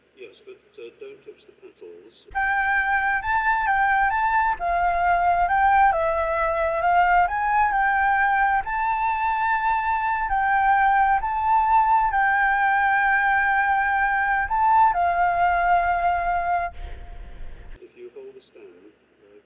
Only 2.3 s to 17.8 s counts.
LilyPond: \new Staff \with { instrumentName = "flute" } { \time 4/4 \tempo 4 = 133 g''2 a''4 g''4 | a''4 f''2 g''4 | e''2 f''4 gis''4 | g''2 a''2~ |
a''4.~ a''16 g''2 a''16~ | a''4.~ a''16 g''2~ g''16~ | g''2. a''4 | f''1 | }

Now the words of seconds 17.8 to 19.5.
If you hold the stem.